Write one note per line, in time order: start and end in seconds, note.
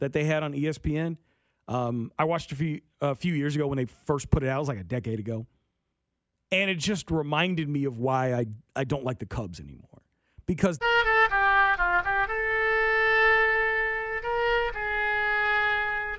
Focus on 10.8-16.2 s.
10.81 11.04 A#4
11.04 11.29 A4
11.30 11.77 G4
11.77 12.02 F4
12.04 12.27 G4
12.27 14.22 A4
14.22 14.72 A#4
14.73 16.19 G#4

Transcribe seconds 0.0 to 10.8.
that they had on ESPN. Um, I watched a few a few years ago when they first put it out. It was like a decade ago, and it just reminded me of why I I don't like the Cubs anymore. Because